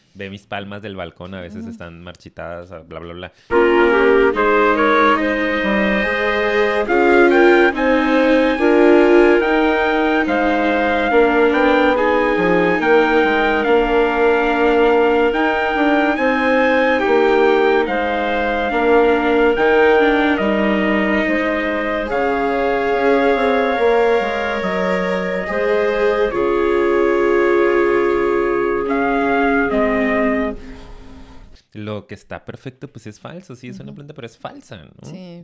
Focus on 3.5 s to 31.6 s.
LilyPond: <<
  \new Staff \with { instrumentName = "trumpet" } { \time 4/4 \tempo 4 = 71 ais'4 c''8 cis''8 dis''2 | f''8 g''8 gis''2 g''4 | f''4. g''8 gis''4 g''4 | f''2 g''4 gis''4 |
g''4 f''2 g''4 | dis''2 f''2~ | f''4 dis''2 cis''4~ | cis''2 f''4 dis''4 | }
  \new Staff \with { instrumentName = "clarinet" } { \time 4/4 f'8 g'8 gis'8 ais'8 c''2 | gis'8 ais'8 c''4 ais'2 | c''4 ais'4 gis'4 ais'4~ | ais'2. c''4 |
g'4 c''4 ais'2~ | ais'4 c''4 cis''2~ | cis''2 c''4 gis'4~ | gis'1 | }
  \new Staff \with { instrumentName = "viola" } { \time 4/4 cis'4 dis'2 gis'4 | f'4 dis'4 f'4 dis'4~ | dis'4 d'4 dis'2 | d'2 dis'2~ |
dis'2 d'4 dis'8 d'8 | dis'2 gis'2 | ais'2 gis'4 f'4~ | f'2 cis'4 c'4 | }
  \new Staff \with { instrumentName = "bassoon" } { \time 4/4 ais4 gis4. g8 gis4 | cis'4 c'4 d'4 dis'4 | gis4 ais8 b4 f8 ais8 gis8 | ais2 dis'8 d'8 c'4 |
ais4 gis4 ais4 dis4 | g4 gis4 cis4 cis'8 c'8 | ais8 gis8 fis4 gis4 cis4~ | cis2. gis4 | }
>>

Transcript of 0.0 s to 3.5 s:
Ve mis palmas del balcón, a veces están marchitadas, bla, bla, bla.